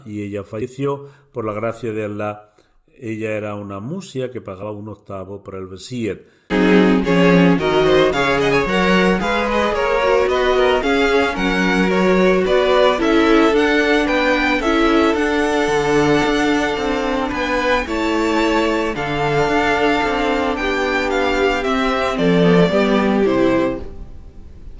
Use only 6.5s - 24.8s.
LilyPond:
<<
  \new Staff \with { instrumentName = "violin" } { \time 4/4 \tempo 4 = 111 gis'4 cis''4 dis''4 f''8 fis''16 gis''16 | fis''4 f''8 dis''8 cis''4 dis''4 | f''4 fis''4 cis''4 d''4 | e''4 fis''4 g''4 e''4 |
fis''1 | gis''4 a''2 f''4~ | f''2 g''4 f''4 | e''4 d''2 c''4 | }
  \new Staff \with { instrumentName = "violin" } { \time 4/4 dis'4 gis'4 ais'8 c''8 cis''8 dis''16 cis''16~ | cis''4 b'4 ais'4 b'8 ais'8 | gis'4 ais'2 b'4 | a'2 b'4 a'4~ |
a'1 | b'4 cis''2 a'4~ | a'2 g'2~ | g'4 a'4 g'2 | }
  \new Staff \with { instrumentName = "viola" } { \time 4/4 c'4 cis'4 fis'4 gis'4 | ais'4 gis'4. fis'4. | cis'2 fis'2 | e'4 d'2 e'4 |
d'1~ | d'4 e'2 d'4~ | d'1 | c'4. b16 a16 b4 e'4 | }
  \new Staff \with { instrumentName = "cello" } { \time 4/4 fis4 f4 dis4 cis4 | fis4 gis4 ais4 b4 | cis'4 fis2 b4 | cis'4 d'4 b4 cis'4 |
d'4 d4 d'4 c'4 | b4 a2 d4 | d'4 c'4 b2 | c'4 f4 g4 c4 | }
>>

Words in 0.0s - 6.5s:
y ella falleció por la gracia de Allah ella era una musia que pagaba un octavo por el Besiet.